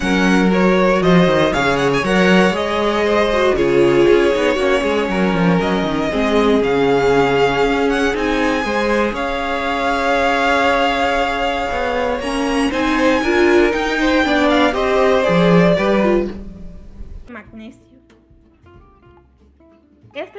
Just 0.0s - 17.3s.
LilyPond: <<
  \new Staff \with { instrumentName = "violin" } { \time 4/4 \tempo 4 = 118 fis''4 cis''4 dis''4 f''8 fis''16 gis''16 | fis''4 dis''2 cis''4~ | cis''2. dis''4~ | dis''4 f''2~ f''8 fis''8 |
gis''2 f''2~ | f''1 | ais''4 gis''2 g''4~ | g''8 f''8 dis''4 d''2 | }
  \new Staff \with { instrumentName = "violin" } { \time 4/4 ais'2 c''4 cis''4~ | cis''2 c''4 gis'4~ | gis'4 fis'8 gis'8 ais'2 | gis'1~ |
gis'4 c''4 cis''2~ | cis''1~ | cis''4 c''4 ais'4. c''8 | d''4 c''2 b'4 | }
  \new Staff \with { instrumentName = "viola" } { \time 4/4 cis'4 fis'2 gis'4 | ais'4 gis'4. fis'8 f'4~ | f'8 dis'8 cis'2. | c'4 cis'2. |
dis'4 gis'2.~ | gis'1 | cis'4 dis'4 f'4 dis'4 | d'4 g'4 gis'4 g'8 f'8 | }
  \new Staff \with { instrumentName = "cello" } { \time 4/4 fis2 f8 dis8 cis4 | fis4 gis2 cis4 | cis'8 b8 ais8 gis8 fis8 f8 fis8 dis8 | gis4 cis2 cis'4 |
c'4 gis4 cis'2~ | cis'2. b4 | ais4 c'4 d'4 dis'4 | b4 c'4 f4 g4 | }
>>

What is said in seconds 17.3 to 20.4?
magnesio. Esta